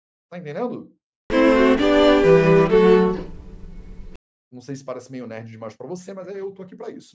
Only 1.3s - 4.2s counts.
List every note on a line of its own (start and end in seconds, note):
1.30 1.76 A3
1.30 1.78 C4
1.30 1.54 E4
1.30 1.76 C5
1.54 1.77 F#4
1.78 2.23 B3
1.78 2.24 D4
1.78 2.70 G4
1.78 2.23 D5
2.23 2.69 E3
2.23 2.69 G3
2.23 2.69 B4
2.69 3.15 F#3
2.69 3.15 A3
2.69 3.16 F#4
2.69 3.15 A4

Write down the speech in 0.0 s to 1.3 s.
Tá entendendo?